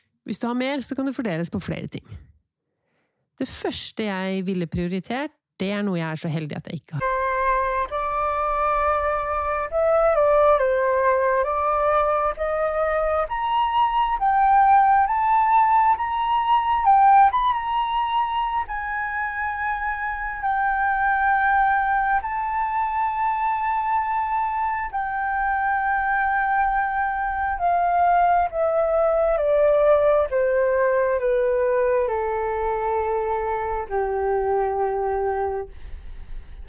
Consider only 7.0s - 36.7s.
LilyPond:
\new Staff \with { instrumentName = "flute" } { \time 4/4 \tempo 4 = 67 c''4 d''2 e''8 d''8 | c''4 d''4 dis''4 ais''4 | g''4 a''4 ais''4 g''8 b''16 ais''16~ | ais''4 gis''2 g''4~ |
g''4 a''2. | g''2. f''4 | e''4 d''4 c''4 b'4 | a'2 g'2 | }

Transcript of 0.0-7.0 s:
Hvis du har mer, så kan det fordeles på flere ting. Det første jeg ville prioritert, det er noe jeg er så heldig at jeg ikke